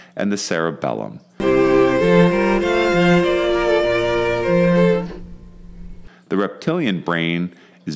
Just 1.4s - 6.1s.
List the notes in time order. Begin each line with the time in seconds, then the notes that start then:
1.40 C3 E4 G4 C5
1.99 F3 F4 A4
2.31 G3 A#4
2.59 A3 C5 F5
2.93 F3
3.23 A#3 D5
3.53 A#4
3.68 A4
3.82 A#2 A#4
4.42 F3 C5
4.75 A4
4.88 D#4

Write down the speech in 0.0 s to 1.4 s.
and the cerebellum.